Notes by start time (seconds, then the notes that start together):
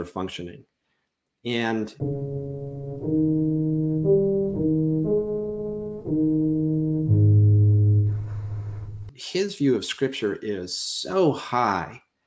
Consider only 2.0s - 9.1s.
2.00 C#3
3.03 D#3
4.03 G3
4.55 D#3
5.03 G#3
6.07 D#3
7.07 G#2